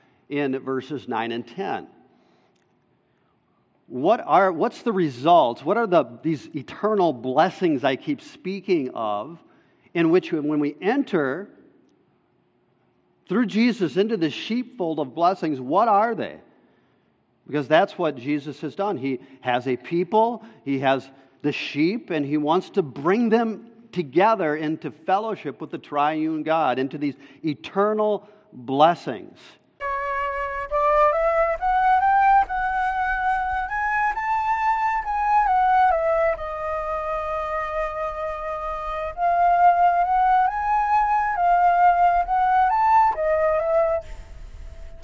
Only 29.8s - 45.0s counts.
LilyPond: \new Staff \with { instrumentName = "flute" } { \time 4/4 \tempo 4 = 135 cis''2 d''4 e''4 | fis''4 g''4 fis''2~ | fis''8. gis''4 a''2 gis''16~ | gis''8. fis''4 e''4 dis''4~ dis''16~ |
dis''1~ | dis''4 f''2 fis''4 | gis''2 f''2 | fis''4 a''4 dis''4 e''4 | }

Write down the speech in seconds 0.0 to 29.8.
in verses 9 and 10. What are, what's the results? What are the, these eternal blessings I keep speaking of, in which when we enter through Jesus into the sheepfold of blessings, what are they? Because that's what Jesus has done. He has a people, he has the sheep, and he wants to bring them together into fellowship with the triune God, into these eternal blessings.